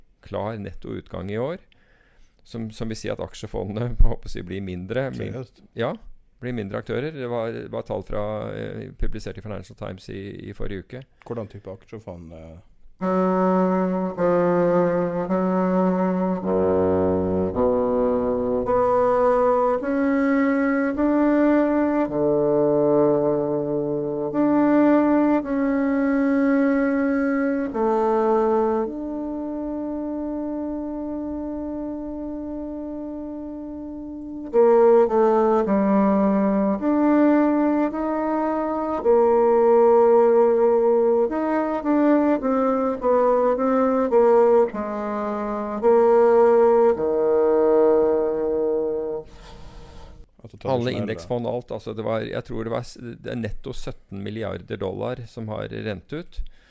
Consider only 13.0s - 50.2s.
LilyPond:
\new Staff \with { instrumentName = "bassoon" } { \time 4/4 \tempo 4 = 53 fis4 f4 fis4 fis,4 | b,4 b4 cis'4 d'4 | d2 d'4 cis'4~ | cis'4 a4 d'2~ |
d'2. ais8 a8 | g4 d'4 dis'4 ais4~ | ais4 dis'8 d'8 c'8 b8 c'8 ais8 | gis4 ais4 dis2 | }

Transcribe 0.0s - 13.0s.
klar netto utgang i år. Som, som vil si at aksjefondene håper jeg, blir mindre. Seriøst? Ja, blir mindre aktører. Det var, var tall fra, eh, publisert i Financial Times i, i, forrige uke. Hvordan type aksjefond? Eh,